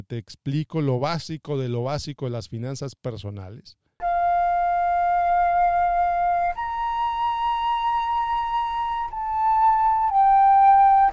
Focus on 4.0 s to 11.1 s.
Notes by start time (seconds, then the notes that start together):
4.00 F5
6.55 A#5
9.10 A5
10.10 G5